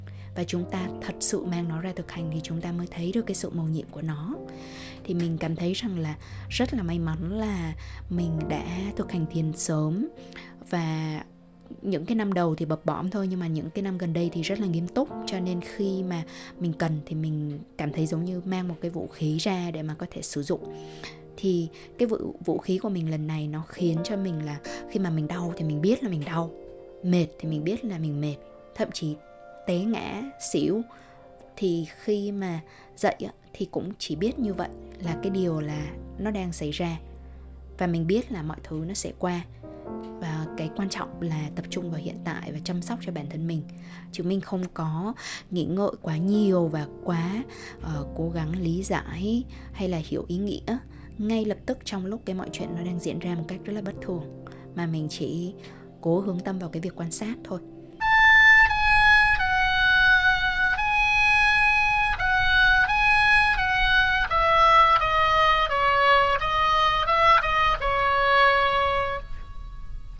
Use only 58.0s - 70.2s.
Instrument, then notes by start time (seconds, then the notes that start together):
oboe
58.00 A5
58.69 G#5
59.38 F#5
60.77 G#5
62.18 F#5
62.87 G#5
63.57 F#5
64.29 E5
64.99 D#5
65.69 C#5
66.40 D#5
67.06 E5
67.41 D#5
67.80 C#5